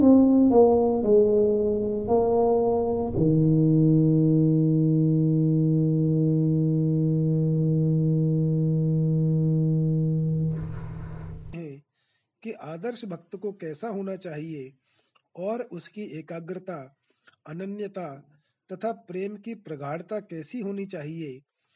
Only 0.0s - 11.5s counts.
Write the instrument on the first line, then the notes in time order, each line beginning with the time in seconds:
tuba
0.00 C4
0.50 A#3
1.02 G#3
2.07 A#3
3.17 D#3